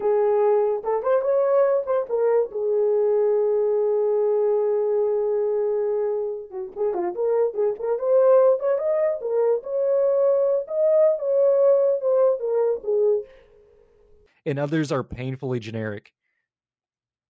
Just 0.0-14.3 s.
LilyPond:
\new Staff \with { instrumentName = "horn" } { \time 4/4 \tempo 4 = 145 gis'2 a'8 c''8 cis''4~ | cis''8 c''8 ais'4 gis'2~ | gis'1~ | gis'2.~ gis'8. fis'16~ |
fis'16 gis'8 f'8 ais'4 gis'8 ais'8 c''8.~ | c''8. cis''8 dis''4 ais'4 cis''8.~ | cis''4.~ cis''16 dis''4~ dis''16 cis''4~ | cis''4 c''4 ais'4 gis'4 | }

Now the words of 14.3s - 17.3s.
and others are painfully generic.